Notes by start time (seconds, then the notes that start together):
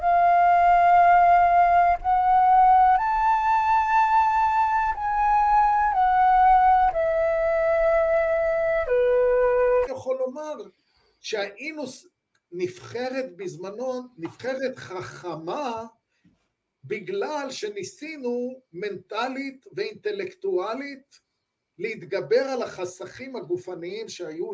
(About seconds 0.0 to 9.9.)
0.00 F5
2.01 F#5
2.97 A5
4.94 G#5
5.92 F#5
6.92 E5
8.87 B4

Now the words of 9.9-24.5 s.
יכול לומר, שהיינו נבחרת בזמנו, נבחרת חכמה, בגלל שניסינו מנטלית ואינטלקטואלית להתגבר על החסכים הגופניים שהיו